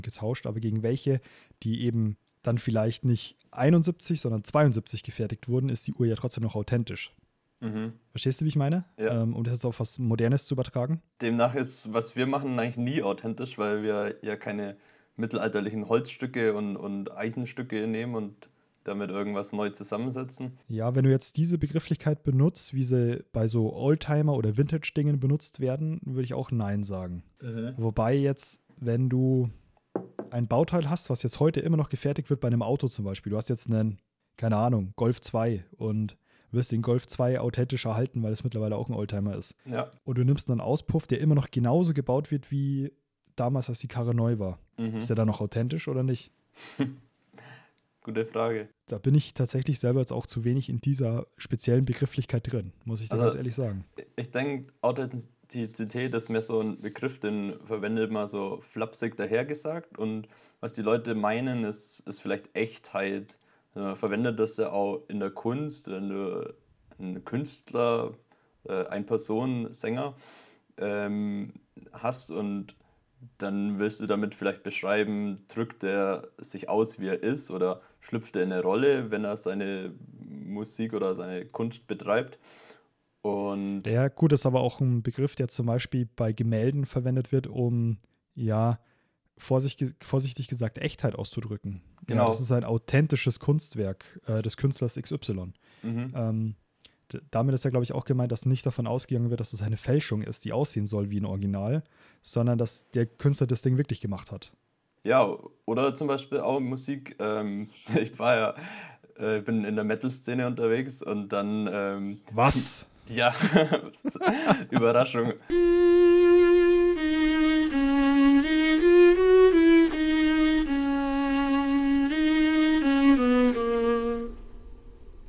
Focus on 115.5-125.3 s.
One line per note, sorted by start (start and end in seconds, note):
115.50 116.96 F4
116.96 117.69 D#4
117.71 118.43 C#4
118.43 118.80 D#4
118.80 119.15 F4
119.15 119.52 F#4
119.52 119.88 E4
119.92 120.66 D#4
120.66 122.10 C#4
122.10 122.81 D#4
122.81 123.17 C#4
123.17 123.53 B3
123.54 124.27 A#3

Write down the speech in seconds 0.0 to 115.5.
getauscht, aber gegen welche, die eben dann vielleicht nicht 71, sondern 72 gefertigt wurden, ist die Uhr ja trotzdem noch authentisch. Mhm. Verstehst du, wie ich meine? Ja. Ähm, um das jetzt auf was Modernes zu übertragen? Demnach ist, was wir machen, eigentlich nie authentisch, weil wir ja keine mittelalterlichen Holzstücke und, und Eisenstücke nehmen und damit irgendwas neu zusammensetzen. Ja, wenn du jetzt diese Begrifflichkeit benutzt, wie sie bei so Oldtimer oder Vintage-Dingen benutzt werden, würde ich auch Nein sagen. Mhm. Wobei jetzt, wenn du ein Bauteil hast, was jetzt heute immer noch gefertigt wird bei einem Auto zum Beispiel, du hast jetzt einen, keine Ahnung, Golf 2 und wirst den Golf 2 authentisch erhalten, weil es mittlerweile auch ein Oldtimer ist. Ja. Und du nimmst einen Auspuff, der immer noch genauso gebaut wird wie damals, als die Karre neu war. Mhm. Ist der dann noch authentisch oder nicht? Gute Frage. Da bin ich tatsächlich selber jetzt auch zu wenig in dieser speziellen Begrifflichkeit drin, muss ich dir also, ganz ehrlich sagen. Ich denke, Authentizität ist mehr so ein Begriff, den verwendet man so flapsig dahergesagt. Und was die Leute meinen, ist, ist vielleicht Echtheit. Man verwendet das ja auch in der Kunst, wenn du einen Künstler, äh, ein Person, Sänger ähm, hast und dann willst du damit vielleicht beschreiben, drückt er sich aus, wie er ist oder schlüpft er in eine Rolle, wenn er seine Musik oder seine Kunst betreibt. Und ja, gut, das ist aber auch ein Begriff, der zum Beispiel bei Gemälden verwendet wird, um ja vorsichtig, vorsichtig gesagt Echtheit auszudrücken. Genau. Ja, das ist ein authentisches Kunstwerk äh, des Künstlers XY. Mhm. Ähm, damit ist ja, glaube ich, auch gemeint, dass nicht davon ausgegangen wird, dass es eine Fälschung ist, die aussehen soll wie ein Original, sondern dass der Künstler das Ding wirklich gemacht hat. Ja, oder zum Beispiel auch Musik. Ähm, ich war ja, äh, bin in der Metal-Szene unterwegs und dann. Ähm, Was? Ja, Überraschung.